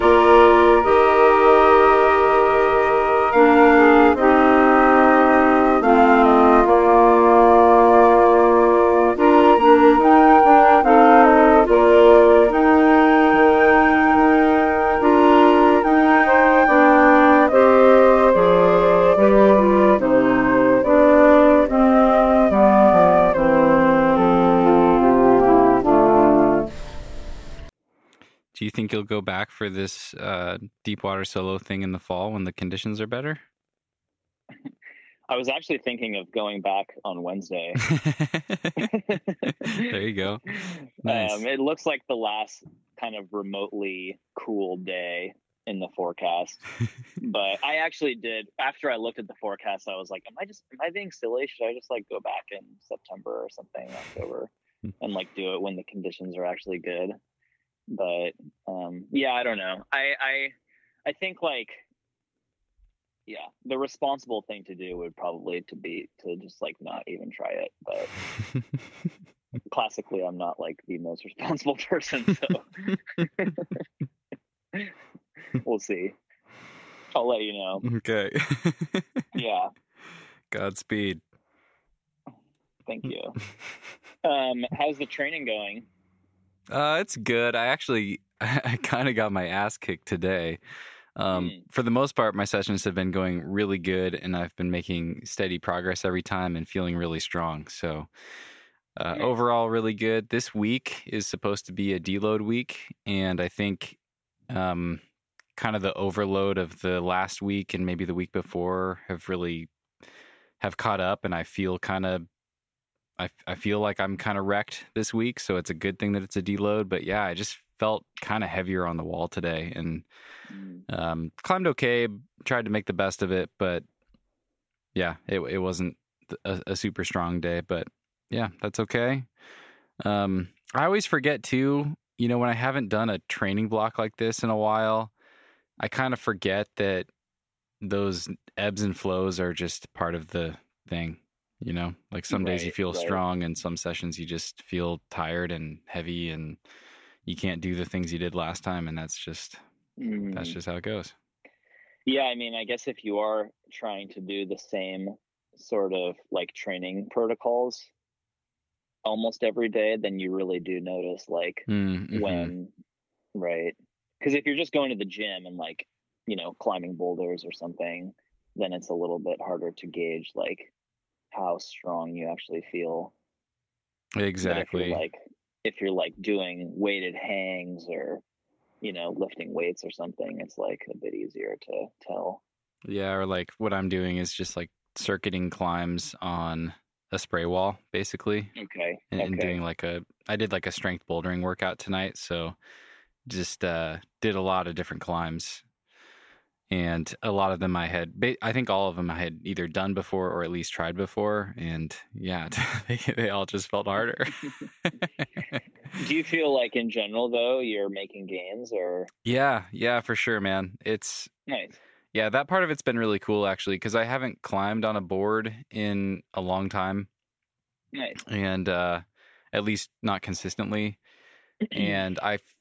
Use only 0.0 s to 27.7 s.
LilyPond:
<<
  \new Staff \with { instrumentName = "flute" } { \time 4/4 \tempo 4 = 72 d''4 dis''2. | f''4 dis''2 f''8 dis''8 | d''2. ais''4 | g''4 f''8 dis''8 d''4 g''4~ |
g''2 ais''4 g''4~ | g''4 dis''4 d''2 | c''4 d''4 dis''4 d''4 | c''4 a'4 g'4 f'4 | }
  \new Staff \with { instrumentName = "saxophone" } { \time 4/4 ais'1~ | ais'8 gis'8 g'2 f'4~ | f'2. ais'4~ | ais'4 a'4 ais'2~ |
ais'2.~ ais'8 c''8 | d''4 c''2 b'4 | g'1~ | g'4. f'4 e'8 d'4 | }
  \new Staff \with { instrumentName = "clarinet" } { \time 4/4 f'4 g'2. | d'4 dis'2 c'4 | ais2. f'8 d'8 | dis'8 d'8 dis'4 f'4 dis'4~ |
dis'2 f'4 dis'4 | d'4 g'4 gis'4 g'8 f'8 | dis'4 d'4 c'4 b4 | c'2~ c'8 ais8 a4 | }
  \new Staff \with { instrumentName = "bassoon" } { \time 4/4 ais4 dis2. | ais4 c'2 a4 | ais2. d'8 ais8 | dis'8 d'8 c'4 ais4 dis'4 |
dis4 dis'4 d'4 dis'4 | b4 c'4 f4 g4 | c4 b4 c'4 g8 f8 | e4 f4 c4 d4 | }
>>